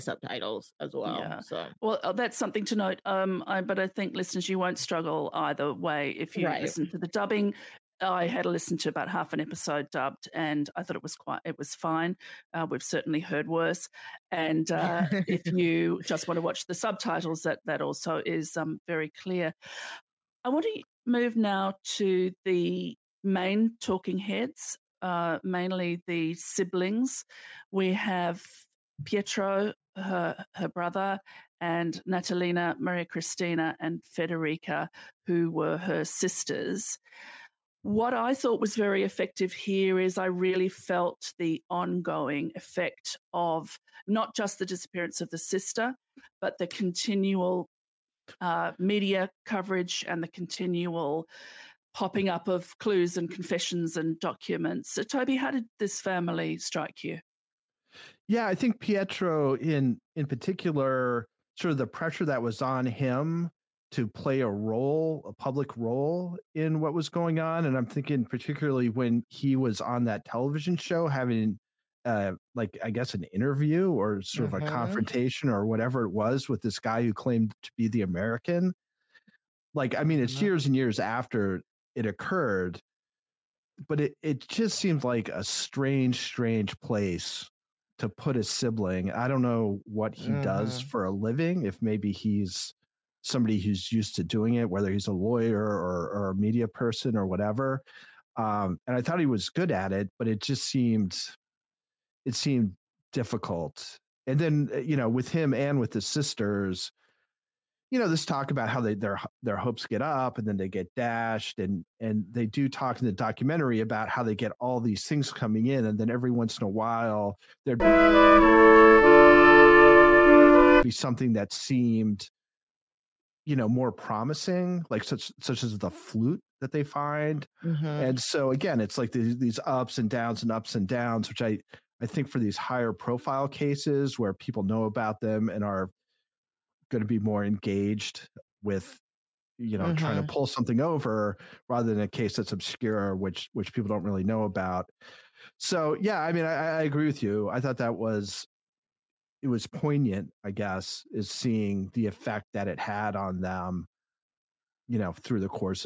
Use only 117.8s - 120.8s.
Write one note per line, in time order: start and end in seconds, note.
117.80 118.42 G#3
117.80 119.02 E4
117.80 118.41 B4
117.80 118.11 E5
118.12 118.39 D5
118.39 119.00 A3
118.39 120.53 A4
118.39 119.00 C#5
119.00 120.21 D3
119.00 120.83 F4
119.00 120.83 D5
120.24 120.83 D4
120.53 120.83 B4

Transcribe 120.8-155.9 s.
be something that seemed, you know, more promising, like such such as the flute that they find, mhm. and so again, it's like these, these ups and downs and ups and downs, which I I think for these higher profile cases where people know about them and are going to be more engaged with you know trying to pull something over rather than a case that's obscure which which people don't really know about. So yeah i mean i, I agree with you. I thought that was it was poignant i guess is seeing the effect that it had on them you know through the course